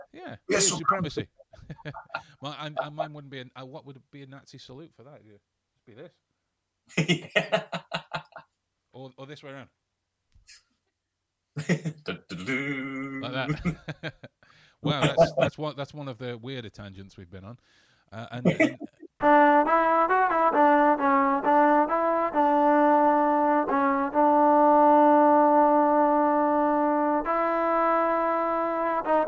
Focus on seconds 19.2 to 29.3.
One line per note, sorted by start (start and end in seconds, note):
19.21 19.66 D4
19.66 20.09 E4
20.09 20.30 F#4
20.30 20.52 E4
20.53 20.98 D4
20.98 21.43 C#4
21.44 21.88 D4
21.88 22.33 E4
22.33 23.67 D4
23.69 24.12 C#4
24.12 27.25 D4
27.25 29.04 E4
29.04 29.27 D#4